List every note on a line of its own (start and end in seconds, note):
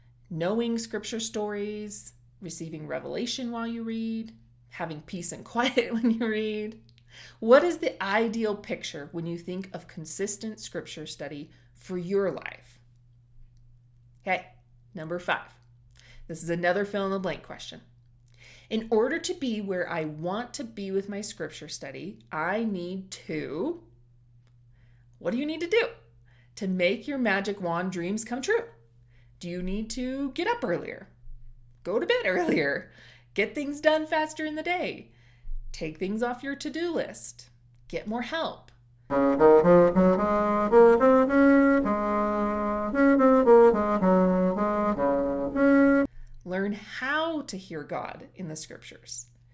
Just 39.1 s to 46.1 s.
39.10 39.37 C#3
39.38 39.62 D#3
39.62 39.90 F3
39.94 40.16 F#3
40.16 40.70 G#3
40.70 40.97 A#3
40.99 41.26 C4
41.27 41.81 C#4
41.84 42.92 G#3
42.92 43.17 C#4
43.17 43.44 C4
43.45 43.72 A#3
43.72 43.99 G#3
44.00 44.55 F#3
44.55 44.95 G#3
44.95 45.49 C#3
45.54 46.05 C#4